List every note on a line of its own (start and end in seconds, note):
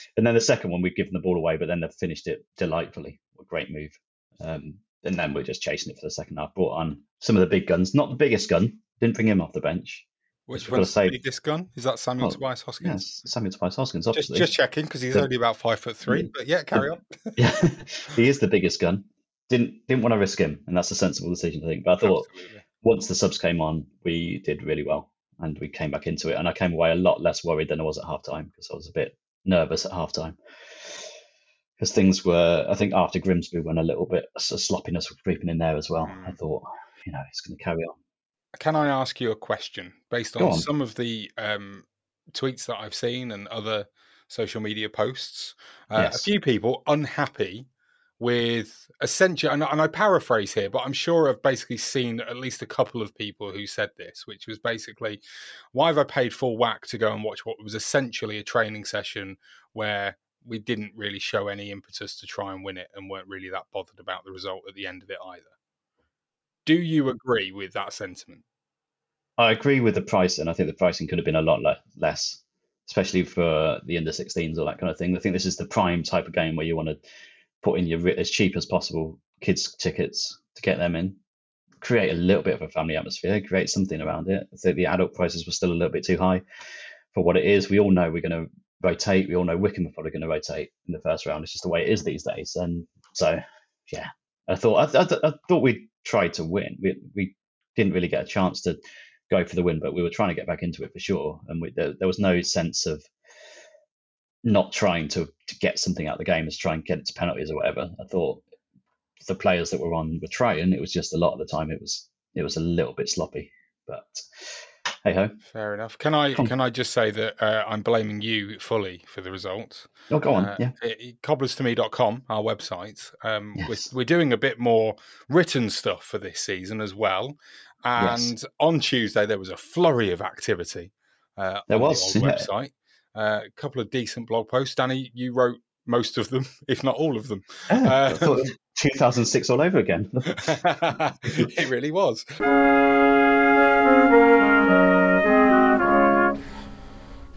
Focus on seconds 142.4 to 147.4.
142.40 143.54 C#3
142.40 145.24 C#4
142.40 144.08 G#4
142.40 144.65 F5
143.54 143.82 C#4
143.84 144.09 C4
144.09 144.37 A#3
144.09 145.22 A#4
144.39 144.67 G#3
144.67 145.23 F#3
144.67 145.79 D#5
145.23 145.79 G#3
145.23 145.79 C4
145.23 145.51 G#4
145.51 145.78 F#4
145.78 146.36 C#3
145.78 146.36 G#3
145.78 146.35 F4
145.78 146.35 C#5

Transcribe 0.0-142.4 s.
And then the second one, we'd given the ball away, but then they've finished it delightfully. A great move. Um, and then we're just chasing it for the second half. Brought on some of the big guns, not the biggest gun. Didn't bring him off the bench. Which one's say- the biggest gun? Is that Samuel Oh, Tobias Hoskins? Yes, Samuel Tobias Hoskins, Just, obviously. just checking because he's The- only about five foot three. But yeah, carry on. yeah, he is the biggest gun. Didn't didn't want to risk him, and that's a sensible decision, I think. But I thought Absolutely. once the subs came on, we did really well, and we came back into it. And I came away a lot less worried than I was at half time because I was a bit nervous at half time because things were. I think after Grimsby, when a little bit of sloppiness was creeping in there as well. Mm. I thought, you know, it's going to carry on. Can I ask you a question based on on. some of the um, tweets that I've seen and other social media posts? Uh, Yes. A few people unhappy with essentially, and, and I paraphrase here, but I'm sure I've basically seen at least a couple of people who said this, which was basically, why have I paid full whack to go and watch what was essentially a training session where we didn't really show any impetus to try and win it and weren't really that bothered about the result at the end of it either? Do you mm. agree with that sentiment? I agree with the pricing. I think the pricing could have been a lot le- less, especially for the under 16s or that kind of thing. I think this is the prime type of game where you want to put in your as cheap as possible kids tickets to get them in, create a little bit of a family atmosphere, create something around it. I think the adult prices were still a little bit too high for what it is. We all know we're going to rotate. We all know Wycombe are probably going to rotate in the first round. It's just the way it is these days. And so, yeah, I thought I, I, I thought we tried to win. We we didn't really get a chance to go for the win, but we were trying to get back into it for sure. And we, there, there was no sense of not trying to, to get something out of the game, as try and get it to penalties or whatever. I thought the players that were on were trying. It was just a lot of the time it was it was a little bit sloppy. But hey ho, Fair enough. Can I can I just say that uh, I'm blaming you fully for the result? oh go on, Uh, yeah, it- cobblerstome.com, our website. Um, Yes. we're, we're doing a bit more written stuff for this season as well. And on Tuesday there was a flurry of activity. Uh, There on was, the old yeah. website. Uh, a couple of decent blog posts. Danny, you wrote most of them, if not all of them. Ah, uh, I thought it was 2006 all over again. it really was.